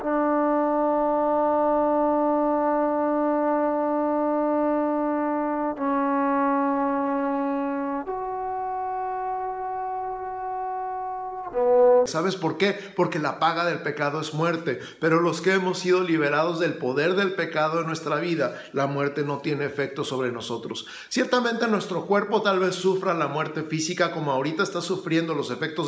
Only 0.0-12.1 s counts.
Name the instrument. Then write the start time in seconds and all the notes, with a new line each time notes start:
trombone
0.00 D4
5.76 C#4
8.06 F#4
11.52 B3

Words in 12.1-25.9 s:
¿Sabes por qué? Porque la paga del pecado es muerte. Pero los que hemos sido liberados del poder del pecado en nuestra vida, la muerte no tiene efecto sobre nosotros. Ciertamente nuestro cuerpo tal vez sufra la muerte física como ahorita está sufriendo los efectos